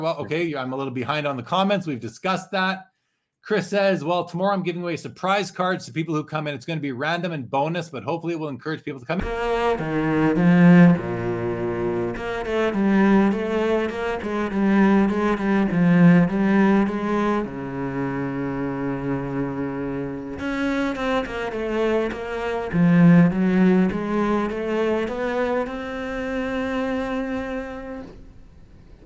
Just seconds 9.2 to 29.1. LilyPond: \new Staff \with { instrumentName = "cello" } { \time 4/4 \tempo 4 = 102 ais4 dis4 f4 ais,4~ | ais,4 ais8 a8 g4 a4 | ais8 gis8 g4 gis8 g8 f4 | g4 gis4 cis2~ |
cis2. cis'4 | c'8 ais8 a4 ais4 f4 | fis4 gis4 a4 b4 | c'1 | }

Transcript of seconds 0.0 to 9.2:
Well, okay, I'm a little behind on the comments. We've discussed that. Chris says, well, tomorrow I'm giving away surprise cards to people who come in. It's going to be random and bonus, but hopefully it will encourage people to come